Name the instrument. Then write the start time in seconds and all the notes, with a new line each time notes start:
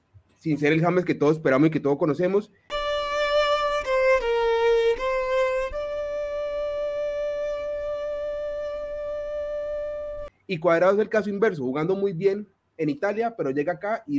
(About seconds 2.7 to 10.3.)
violin
2.70 D5
3.85 C5
4.20 A#4
4.97 C5
5.72 D5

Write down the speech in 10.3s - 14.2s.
y Cuadrado es el caso inverso, jugando muy bien en Italia, pero llega acá y